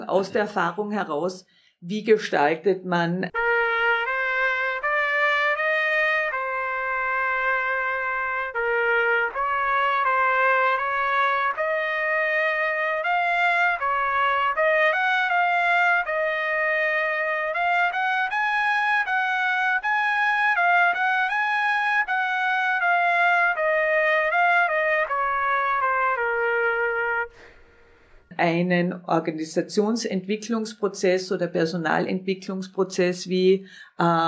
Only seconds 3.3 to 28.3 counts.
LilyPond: \new Staff \with { instrumentName = "trumpet" } { \time 4/4 \tempo 4 = 80 ais'4 c''4 d''4 dis''4 | c''2. ais'4 | cis''4 c''4 cis''4 dis''4~ | dis''4 f''4 cis''4 dis''8 fis''8 |
f''4 dis''2 f''8 fis''8 | gis''4 fis''4 gis''4 f''8 fis''8 | gis''4 fis''4 f''4 dis''4 | f''8 dis''8 cis''4 c''8 ais'4. | }